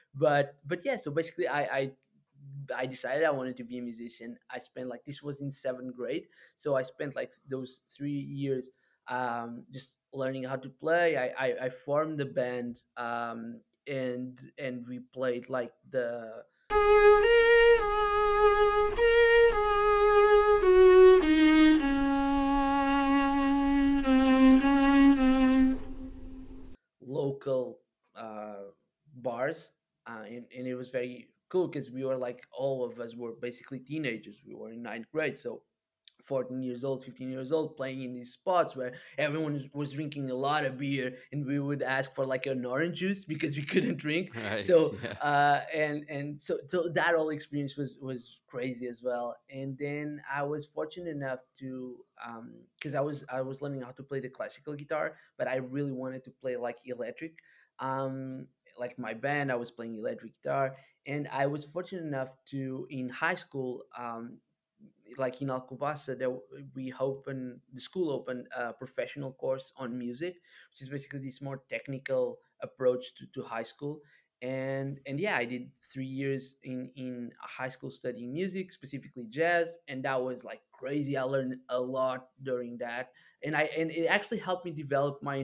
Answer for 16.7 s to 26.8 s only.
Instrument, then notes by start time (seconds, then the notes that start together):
viola
16.70 G#4
17.23 A#4
17.79 G#4
18.97 A#4
19.52 G#4
20.62 F#4
21.22 D#4
21.79 C#4
24.03 C4
24.60 C#4
25.16 C4